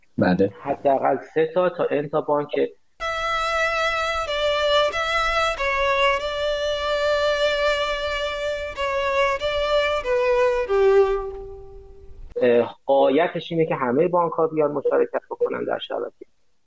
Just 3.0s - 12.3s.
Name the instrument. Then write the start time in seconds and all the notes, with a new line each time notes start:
violin
3.00 E5
4.27 D5
4.92 E5
5.57 C#5
6.19 D5
8.75 C#5
9.39 D5
10.03 B4
10.67 G4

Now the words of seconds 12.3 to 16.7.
قایتش اینه که همه بانک ها بیان مشارکت بکنن در شبکه.